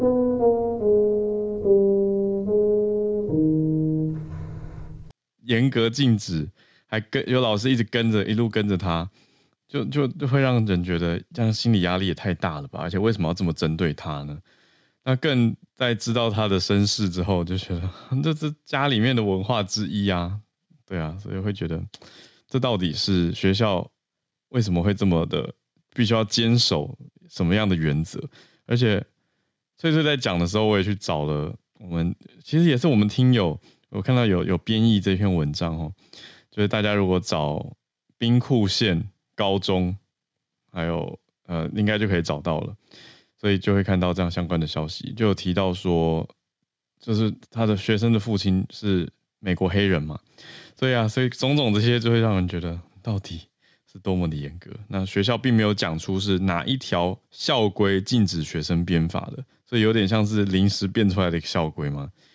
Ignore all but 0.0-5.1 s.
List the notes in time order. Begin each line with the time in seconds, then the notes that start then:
0.00 B3
0.39 A#3
0.79 G#3
1.63 G3
2.45 G#3
3.28 D#3